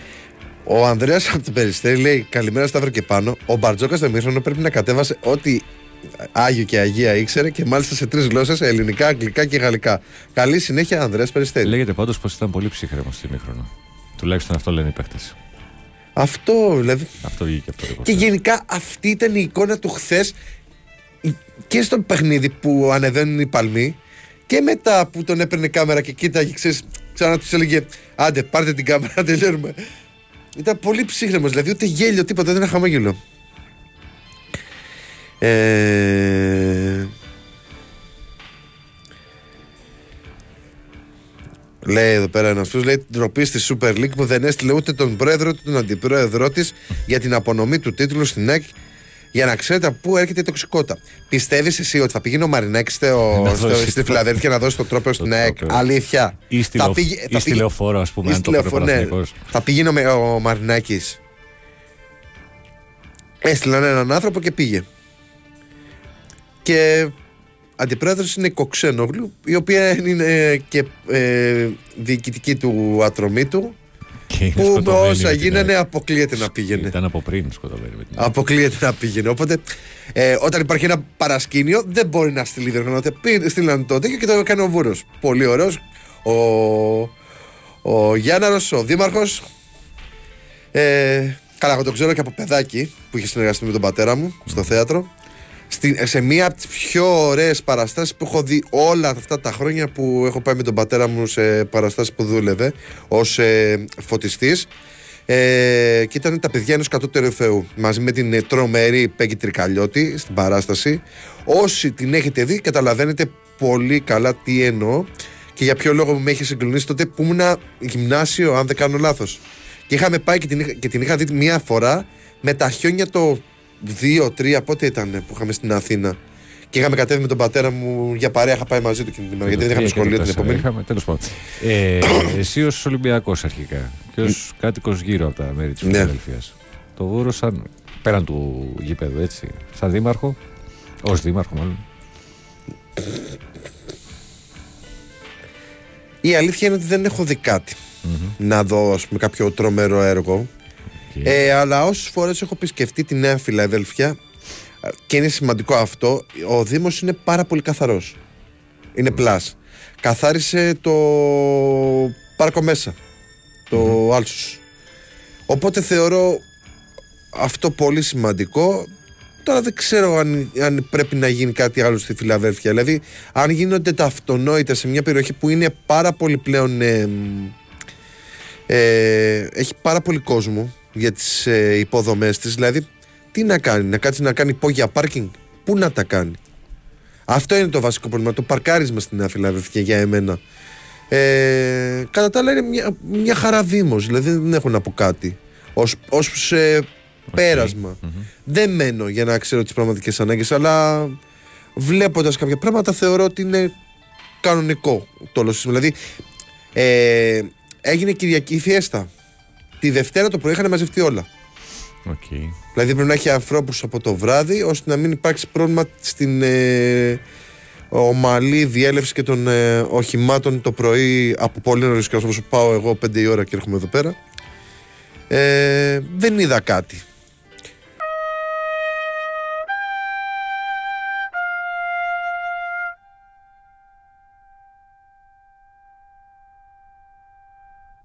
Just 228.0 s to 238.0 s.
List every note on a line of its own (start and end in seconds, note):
228.00 229.64 D#5
229.67 231.31 G5
231.33 232.96 F5
232.96 238.05 G5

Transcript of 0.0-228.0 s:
Ο Ανδρέας από την Περιστέρη λέει: Καλημέρα Σταύρο και πάνω. Ο Μπαρτζόκας στο Μύθρονο πρέπει να κατέβασε ό,τι Άγιο και Αγία ήξερε και μάλιστα σε τρεις γλώσσες: ελληνικά, αγγλικά και γαλλικά. Καλή συνέχεια, Ανδρέας Περιστέρη. Λέγεται πάντως πως ήταν πολύ ψύχρεμο στη μήχρονο. Τουλάχιστον αυτό λένε οι παίχτε. Αυτό δηλαδή. Αυτό βγήκε από το Και ρεπορτάζ. γενικά αυτή ήταν η εικόνα του χθες και στο παιχνίδι που ανεβαίνουν οι παλμοί και μετά που τον έπαιρνε κάμερα και κοίταγε, ξέρεις, ξανά του έλεγε Άντε, πάρτε την κάμερα, να τελειώνουμε. Ήταν πολύ ψύχρεμος, δηλαδή ούτε γέλιο, τίποτα, δεν ήταν χαμόγελο. Ε... Λέει εδώ πέρα ένας φίλος, λέει ντροπή στη Super League που δεν έστειλε ούτε τον πρόεδρο ούτε τον αντιπρόεδρό της για την απονομή του τίτλου στην ΑΕΚ για να ξέρετε από πού έρχεται η τοξικότητα. Πιστεύεις εσύ ότι θα πήγαινε ο Μαρινάκη στο, Να στο, δώσει στη το- Φιλαδέλφια να δώσει το τρόπαιο στην ΑΕΚ. τρόπαιο. Αλήθεια. Ή στη Θα λεω- πήγε- ή θα στη πήγε- λεωφόρο, ας πούμε, ή αν στη το έπαιρνε λεωφόρο, ναι. Παναθηναϊκός. Θα πήγαινε με ο Μαρινάκη. Έστειλαν έναν άνθρωπο και πήγε. Και αντιπρόεδρος είναι η Κοξένογλου, η οποία είναι και ε, διοικητική του ατρωμίτου. Και είναι Που με σκοτωμένη όσα με την γίνανε ΑΕΚ. αποκλείεται να πήγαινε. Ήταν από πριν σκοτωμένη με την ΑΕΚ. Αποκλείεται να πήγαινε. Οπότε, ε, όταν υπάρχει ένα παρασκήνιο, δεν μπορεί να στείλει διοργανώτε. Πήγε- Στείλαν το τέτοιο και το έκανε ο Βούρος. Πολύ ωραίος. Ο, ο Γιάνναρος, ο Δήμαρχος. Ε, καλά, εγώ τον ξέρω και από παιδάκι που είχε συνεργαστεί με τον πατέρα μου στο θέατρο. Στη, σε μία από τις πιο ωραίες παραστάσεις που έχω δει όλα αυτά τα χρόνια που έχω πάει με τον πατέρα μου σε παραστάσεις που δούλευε ως ε, φωτιστής. Ε, και ήταν τα παιδιά ενός κατώτερου Θεού μαζί με την ε, τρομερή Πέγκη Τρικαλιώτη στην παράσταση. Όσοι την έχετε δει, καταλαβαίνετε πολύ καλά τι εννοώ και για ποιο λόγο με είχε συγκλονίσει τότε που ήμουν γυμνάσιο, αν δεν κάνω λάθος. Και είχαμε πάει και την, είχα- και την είχα δει μία φορά με τα χιόνια το 2-3, πότε ήταν που είχαμε στην Αθήνα; Και είχαμε κατέβει με τον πατέρα μου για παρέα, είχα πάει μαζί του εκείνη την ημέρα. Γιατί δεν είχαμε Τρία και σχολείο την τέσσερα επόμενη. Είχαμε, τέλος πάντων. Ε, εσύ ως Ολυμπιακός αρχικά και ω κάτοικος γύρω από τα μέρη της Ναι. Φιλαδέλφιας. Το Βούρο, σαν, πέραν του γήπεδου, έτσι, σαν δήμαρχο, ως δήμαρχο μάλλον. Η αλήθεια είναι ότι δεν έχω δει κάτι να δω ας πούμε, κάποιο τρομερό έργο. Και- Ε, αλλά όσες φορές έχω επισκεφτεί τη Νέα Φιλαδέλφια ε, και είναι σημαντικό αυτό, ο Δήμος είναι πάρα πολύ καθαρός. Είναι πλάς. Καθάρισε το πάρκο μέσα. Το Άλσος. Οπότε θεωρώ αυτό πολύ σημαντικό. Τώρα δεν ξέρω αν, αν πρέπει να γίνει κάτι άλλο στη Φιλαδέλφια. Δηλαδή, αν γίνονται τα αυτονόητα σε μια περιοχή που είναι πάρα πολύ πλέον. ε, μ, ε, έχει πάρα πολύ κόσμο για τις ε, υποδομές της. Δηλαδή τι να κάνει, να κάτσει να κάνει υπόγεια πάρκινγκ. Πού να τα κάνει. Αυτό είναι το βασικό πρόβλημα το παρκάρισμα στην Νέα Φιλαδέλφια για εμένα. Ε, κατά τα άλλα είναι μια, μια χαρά δήμος δηλαδή δεν έχω να πω κάτι. Ως, ως ε, περασμα δεν μένω για να ξέρω τις πραγματικές ανάγκες αλλά βλέποντας κάποια πράγματα θεωρώ ότι είναι κανονικό το όλο σύστημα. Δηλαδή, ε, έγινε Κυριακή Φιέστα. Τη Δευτέρα το πρωί είχαν μαζευτεί όλα. Οκ. Δηλαδή πρέπει να έχει ανθρώπους από το βράδυ ώστε να μην υπάρξει πρόβλημα στην ε, ομαλή διέλευση και των ε, οχημάτων το πρωί από πολύ νωρίς και όπως πάω εγώ 5 η ώρα και έρχομαι εδώ πέρα. Ε, δεν είδα κάτι.